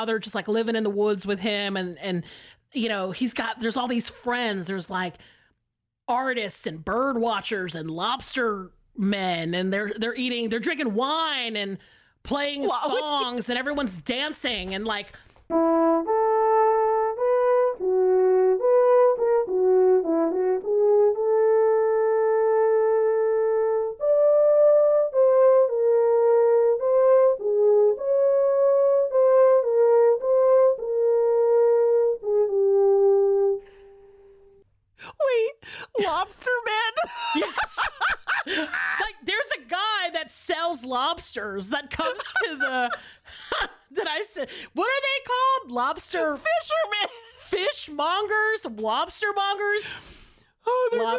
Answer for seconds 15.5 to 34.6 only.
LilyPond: \new Staff \with { instrumentName = "horn" } { \time 4/4 \tempo 4 = 106 e'4 a'2 b'4 | fis'4. b'4 ais'8 fis'4 | e'8 fis'8 gis'4 a'2~ | a'2. d''4~ |
d''4 c''4 ais'2 | c''4 gis'4 cis''2 | c''4 ais'4 c''4 ais'4~ | ais'4. gis'8 g'2 | }